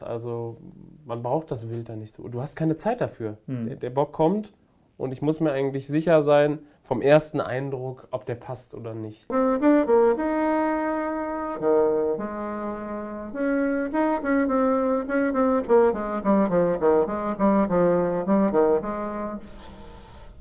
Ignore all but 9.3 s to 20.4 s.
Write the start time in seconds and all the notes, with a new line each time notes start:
9.30 C4
9.60 D4
9.86 A#3
10.16 D#4
11.59 D#3
12.17 G#3
13.32 C#4
13.92 D#4
14.22 C#4
14.47 C4
15.07 C#4
15.33 C4
15.67 A#3
15.92 G#3
16.23 G3
16.49 F3
16.79 D#3
17.06 G#3
17.38 G3
17.68 F3
18.26 G3
18.51 D#3
18.81 G#3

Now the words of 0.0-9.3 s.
Also man braucht das Wild da nicht so. Du hast keine Zeit dafür. Hm. Der, der Bock kommt und ich muss mir eigentlich sicher sein, vom ersten Eindruck, ob der passt oder nicht.